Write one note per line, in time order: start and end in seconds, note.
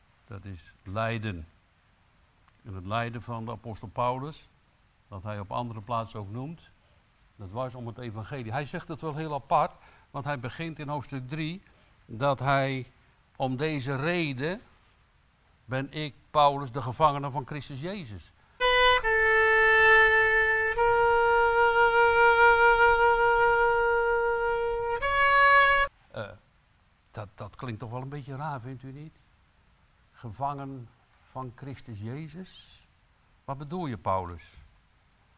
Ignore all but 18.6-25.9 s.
18.60 19.00 B4
19.03 20.76 A4
20.76 25.00 A#4
25.00 25.87 C#5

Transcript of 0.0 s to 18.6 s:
Dat is lijden. En het lijden van de apostel Paulus, dat hij op andere plaatsen ook noemt, dat was om het evangelie. Hij zegt het wel heel apart, want hij begint in hoofdstuk 3 dat hij om deze reden ben ik, Paulus, de gevangene van Christus Jezus.